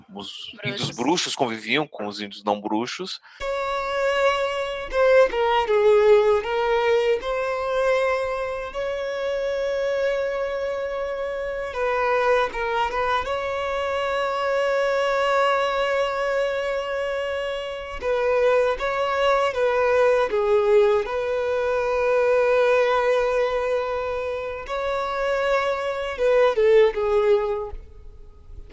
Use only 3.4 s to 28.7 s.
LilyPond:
\new Staff \with { instrumentName = "violin" } { \time 4/4 \tempo 4 = 79 cis''2 c''8 ais'8 gis'4 | ais'4 c''2 cis''4~ | cis''2. b'4 | ais'8 b'8 cis''2.~ |
cis''2.~ cis''16 b'8.~ | b'16 cis''4 b'4 gis'4 b'8.~ | b'1 | cis''2 b'8 a'8 gis'4 | }